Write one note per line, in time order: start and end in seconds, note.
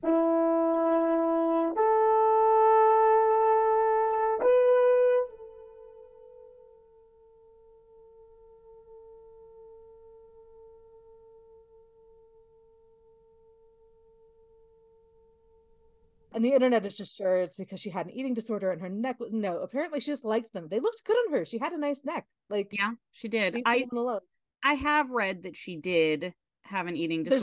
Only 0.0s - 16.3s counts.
0.03 1.75 E4
1.75 4.40 A4
4.41 5.29 B4
5.29 16.32 A4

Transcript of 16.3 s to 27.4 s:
And the internet is just sure it's because she had an eating disorder and her neck was no, apparently she just liked them. They looked good on her. She had a nice neck. Like Yeah, she did. I I have read that she did have an eating disorder.